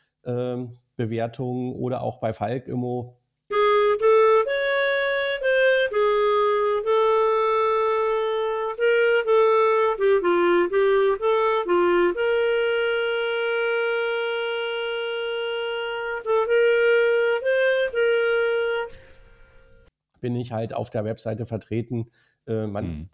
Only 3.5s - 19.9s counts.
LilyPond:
\new Staff \with { instrumentName = "clarinet" } { \time 4/4 \tempo 4 = 125 gis'4 a'4 cis''2 | c''4 gis'2 a'4~ | a'2. ais'4 | a'4. g'8 f'4 g'4 |
a'4 f'4 ais'2~ | ais'1~ | ais'2~ ais'8 a'8 ais'4~ | ais'4 c''4 ais'2 | }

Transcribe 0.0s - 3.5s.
äh, Bewertungen oder auch bei Falk Immo